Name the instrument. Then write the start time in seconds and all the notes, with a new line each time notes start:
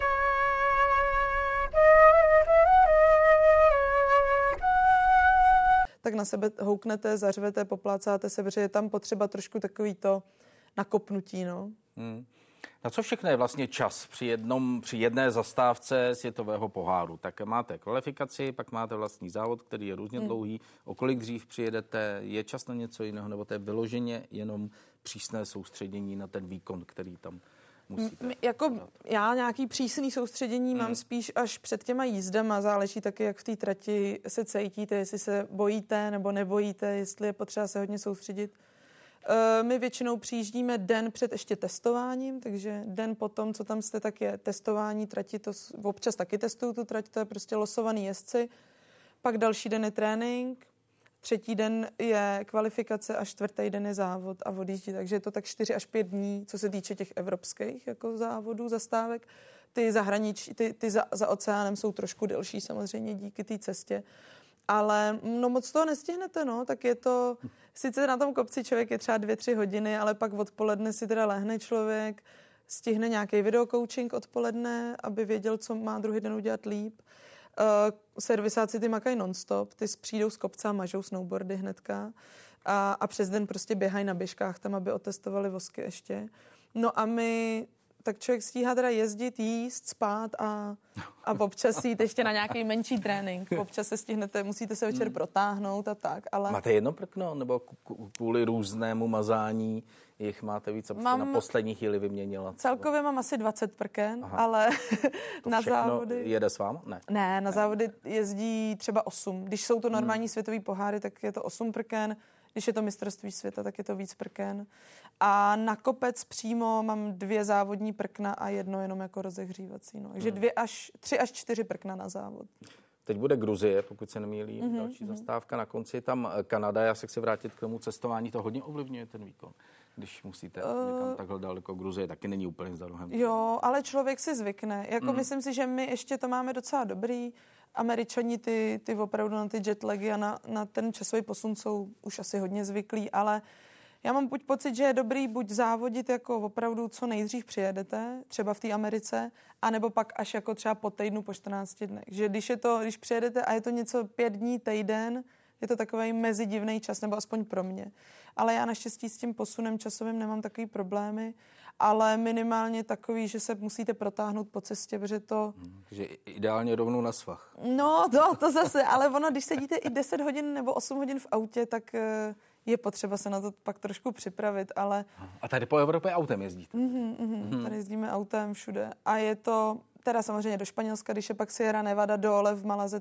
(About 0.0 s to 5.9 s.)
flute
0.00 C#5
1.73 D#5
2.12 E5
2.21 D#5
2.46 E5
2.65 F#5
2.85 D#5
3.70 C#5
4.60 F#5